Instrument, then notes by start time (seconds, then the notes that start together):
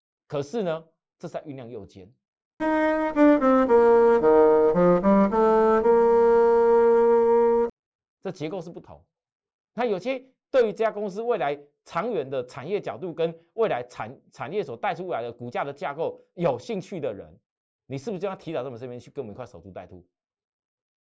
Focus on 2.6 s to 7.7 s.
bassoon
2.60 D#4
3.15 D4
3.40 C4
3.67 A#3
4.20 D#3
4.73 F3
5.02 G3
5.30 A3
5.82 A#3